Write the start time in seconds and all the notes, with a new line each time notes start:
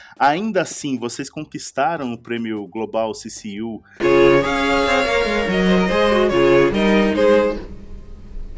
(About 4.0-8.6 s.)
4.00 C#3 F4 G#4 C#5
4.40 C#4 G#4 C#5 F5
4.86 C4
5.04 A#3 A#4
5.24 G#3
5.48 F#3 D#5
5.67 C5
5.79 A#4
5.87 G#3 G#4 C5
6.11 F#4
6.29 C#3 F4 C#5
6.35 G#4
6.70 G3 D#4 A#4 D#5
7.14 G#3 G#4 C5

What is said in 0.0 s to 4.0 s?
Ainda assim, vocês conquistaram o prêmio Global CCU